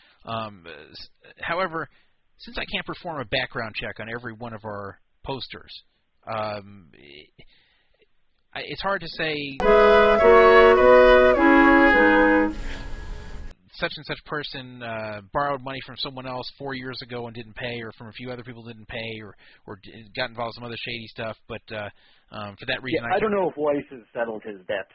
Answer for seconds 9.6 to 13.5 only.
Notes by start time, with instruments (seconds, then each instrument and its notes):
9.60 bassoon G#3, clarinet G#4, oboe B4, flute E5
10.18 bassoon A#3, clarinet F#4, oboe C#5
10.76 bassoon B3, oboe B4, flute D#5
11.33 bassoon C#4, clarinet E4, oboe G#4, flute C#5
11.92 bassoon G#3, clarinet D#4, flute B4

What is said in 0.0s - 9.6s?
Um, however, since I can't perform a background check on every one of our posters, um, it's hard to say